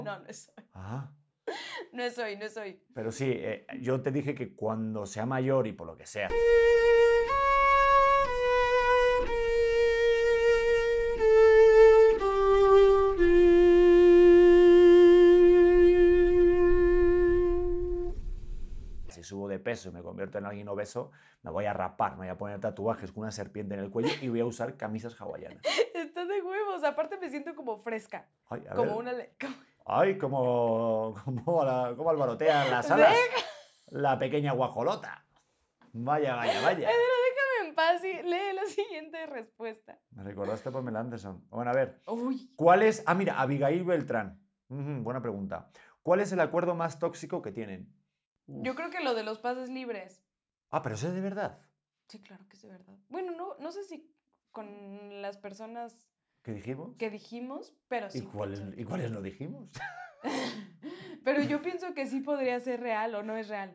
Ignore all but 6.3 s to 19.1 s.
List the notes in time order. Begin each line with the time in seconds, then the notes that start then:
6.30 A#4
7.28 C#5
8.25 B4
9.26 A#4
11.18 A4
12.19 G4
13.17 F4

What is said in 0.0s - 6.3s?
No, no es hoy. Ah, No es hoy, no es hoy. pero sí, eh, yo te dije que cuando sea mayor y por lo que sea,